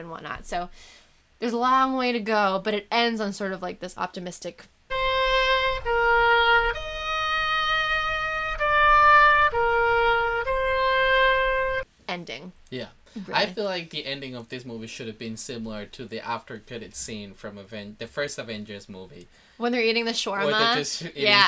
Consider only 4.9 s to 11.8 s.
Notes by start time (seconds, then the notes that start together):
4.90 C5
5.85 A#4
6.73 D#5
8.58 D5
9.52 A#4
10.46 C5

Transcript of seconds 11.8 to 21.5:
ending. Yeah. I feel like the ending of this movie should have been similar to the after credit scene from Aven- the first Avengers movie. When they're eating the shawarma, eating yeah.